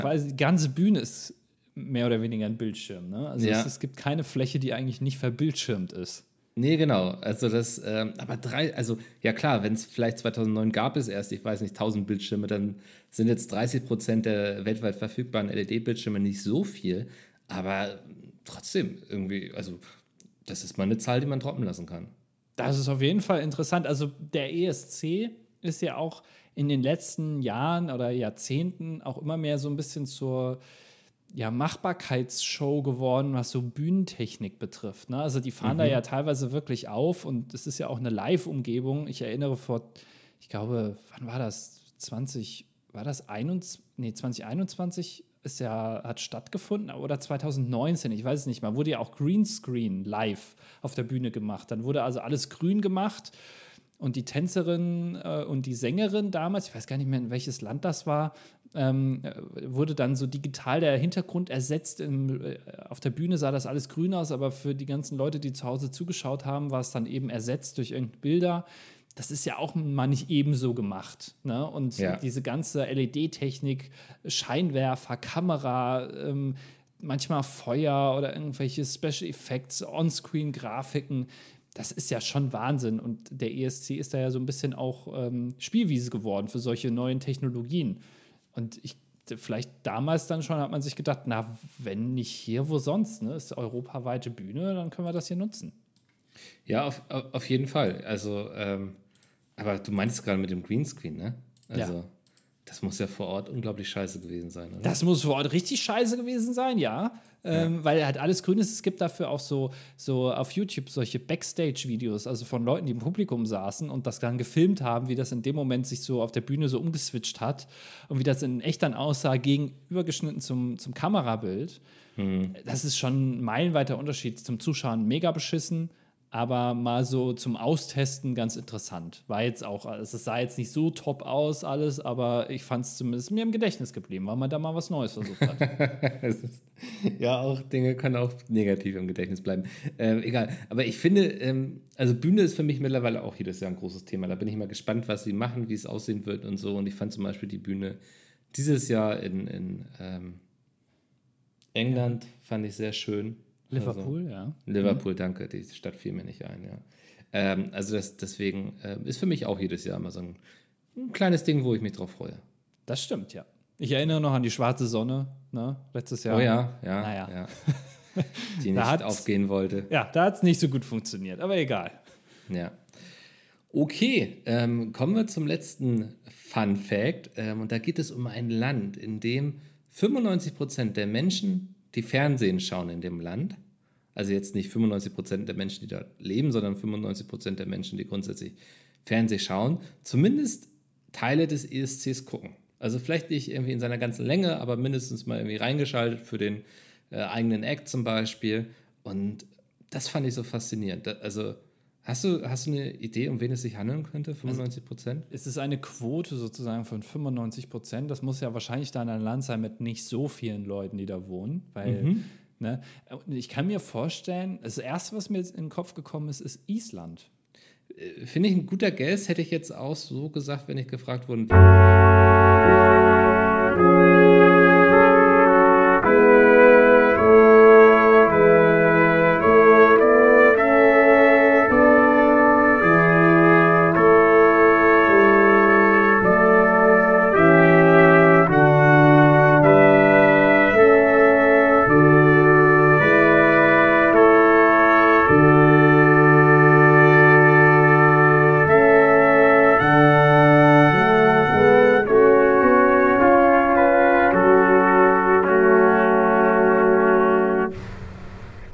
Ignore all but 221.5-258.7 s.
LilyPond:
<<
  \new Staff \with { instrumentName = "trumpet" } { \time 4/4 \tempo 4 = 53 fis'2 gis'4 a'4 | b'4 cis''4 b'4 cis''8 d''8 | e''4 d''2 cis''4~ | cis''4 d''4 e''4 fis''4 |
e''2 d''2 | cis''4 d''2. | e''4 fis''2 cis''4~ | cis''8 b'8 a'4 fis'2 | }
  \new Staff \with { instrumentName = "trumpet" } { \time 4/4 cis'2 gis'4. fis'8 | e'1 | a'2 gis'4 a'4~ | a'2 g'4 fis'4 |
b'4 a'2 b'4 | a'1~ | a'2. fis'4 | f'4 fis'4 cis'2 | }
  \new Staff \with { instrumentName = "horn" } { \time 4/4 a2 cis'2 | b4 a4 e4 a8 b8 | cis'4 d'4 e'2~ | e'4 a4 cis'4 d'4~ |
d'4 cis'4 fis'4 e'4~ | e'4 fis'2. | cis'4 d'4 a8 b8 cis'4~ | cis'2 a2 | }
  \new Staff \with { instrumentName = "tuba" } { \time 4/4 fis,4 fis4 f4 fis4 | gis4 a4 gis4 a4~ | a4 b4 e4 a4 | g4 fis4 e4 d4 |
g4 a4 d4 gis4 | a4 d2. | a4 d4 fis8 gis8 a8 b8 | cis'4 fis2. | }
>>